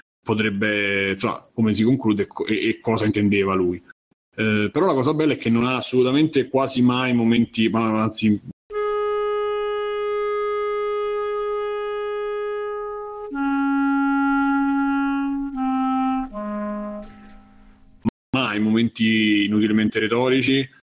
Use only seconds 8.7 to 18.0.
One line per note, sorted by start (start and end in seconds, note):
8.70 13.31 G#4
13.31 15.52 C#4
15.52 16.26 C4
16.30 17.04 G#3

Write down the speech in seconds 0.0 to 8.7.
potrebbe, insomma, come si conclude e, e cosa intendeva lui. Eh, però la cosa bella è che non ha assolutamente quasi mai momenti, anzi